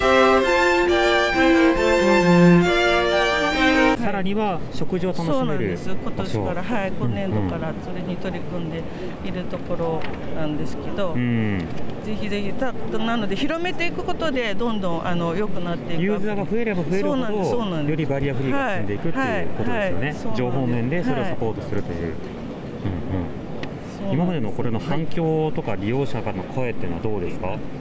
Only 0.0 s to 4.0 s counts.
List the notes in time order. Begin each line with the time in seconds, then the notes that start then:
0.00 C4 G4 C5 E5
0.42 F4 A5
0.88 A#3 D5 G5
1.33 C4 E4 C5
1.53 A#3
1.75 A3 F4 A5
2.01 G3
2.21 F3
2.60 A#3 D5 F5
3.11 G5
3.32 D#4
3.40 D4
3.51 C4 D#4 C5
3.75 A#4